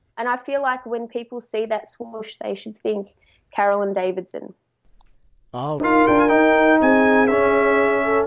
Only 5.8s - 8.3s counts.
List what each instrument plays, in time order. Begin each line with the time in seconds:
5.80 tuba D#4, trombone F4, horn A#4, trumpet F5
6.07 tuba D4, trumpet G5
6.19 trumpet G#5
6.28 trombone D#4, tuba D#4, trumpet G5
6.81 tuba C4, horn G#4, trumpet G#5
7.27 tuba C#4, trombone C#4, trumpet E5
8.03 horn A4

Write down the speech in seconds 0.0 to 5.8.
And I feel like when people see that swoosh, they should think Carolyn Davidson. All